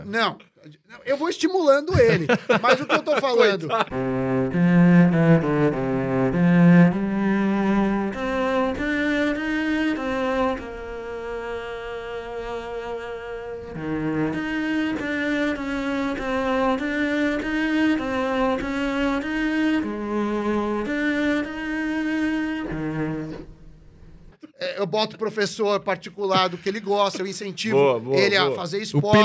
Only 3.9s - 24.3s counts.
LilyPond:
\new Staff \with { instrumentName = "cello" } { \time 4/4 \tempo 4 = 99 c4 f4 e8 d8 c4 | f4 g2 c'4 | d'4 dis'4 c'4 ais4~ | ais1~ |
ais16 dis4 dis'4 d'4 cis'8.~ | cis'16 c'4 d'4 dis'4 c'8.~ | c'16 cis'4 dis'4 gis4.~ gis16 | d'4 dis'2 dis4 | }